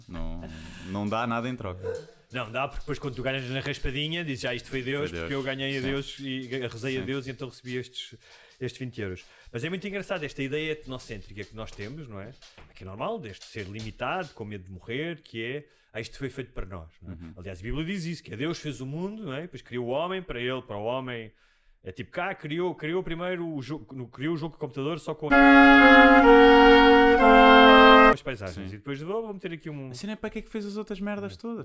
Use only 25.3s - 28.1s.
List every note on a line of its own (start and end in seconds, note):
25.30 27.19 C#4
25.30 25.78 C#4
25.30 26.22 G#4
25.30 26.25 F5
25.79 26.23 C4
26.22 27.18 A#3
26.22 27.17 A#4
26.22 27.20 F#5
27.18 28.13 A3
27.18 28.13 C4
27.18 28.13 C5
27.18 27.66 F5
27.66 28.13 D#5